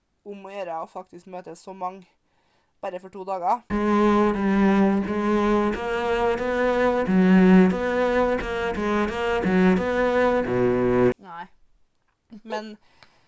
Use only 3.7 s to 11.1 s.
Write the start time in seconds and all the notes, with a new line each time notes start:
3.70 G#3
4.34 G3
5.06 G#3
5.74 A#3
6.38 B3
7.07 F#3
7.71 B3
8.41 A#3
8.75 G#3
9.08 A#3
9.44 F#3
9.77 B3
10.46 B2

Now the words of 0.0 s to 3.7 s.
om å gjøre å faktisk møte så mange bare for to dager.